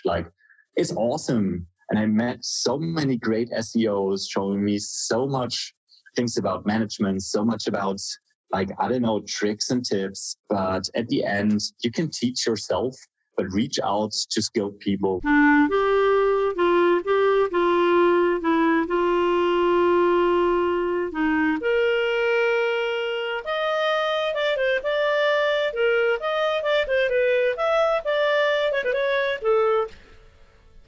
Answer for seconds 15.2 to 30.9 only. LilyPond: \new Staff \with { instrumentName = "clarinet" } { \time 4/4 \tempo 4 = 131 d'4 g'2 f'4 | g'4 f'2 e'4 | f'1~ | f'4 dis'4 ais'2~ |
ais'2 dis''2 | d''8 c''8 d''2 ais'4 | dis''4 d''8 c''8 b'4 e''4 | d''4. cis''16 b'16 cis''4 a'4 | }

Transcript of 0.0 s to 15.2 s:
Like it's awesome. And I met so many great SEOs showing me so much things about management, so much about like, I don't know, tricks and tips. But at the end, you can teach yourself, but reach out to skilled people.